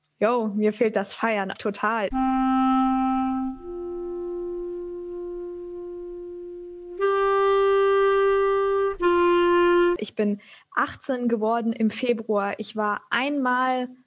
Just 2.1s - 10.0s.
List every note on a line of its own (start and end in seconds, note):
2.11 3.55 C4
3.55 6.99 F4
6.99 8.95 G4
8.99 9.96 F4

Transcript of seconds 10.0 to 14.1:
Ich bin 18 geworden im Februar. Ich war einmal